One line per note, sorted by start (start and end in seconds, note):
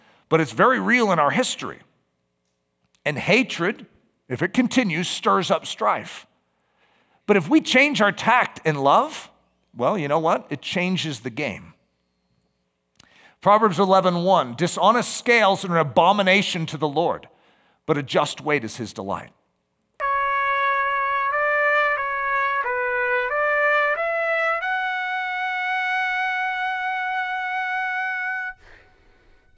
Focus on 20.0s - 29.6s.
20.00 21.31 C#5
21.31 21.97 D5
21.97 22.63 C#5
22.64 23.29 B4
23.29 23.95 D5
23.96 24.61 E5
24.61 28.56 F#5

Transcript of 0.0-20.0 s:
but it's very real in our history. And hatred, if it continues, stirs up strife. But if we change our tact in love, well, you know what? It changes the game. Proverbs 11:1 1, Dishonest scales are an abomination to the Lord, but a just weight is his delight.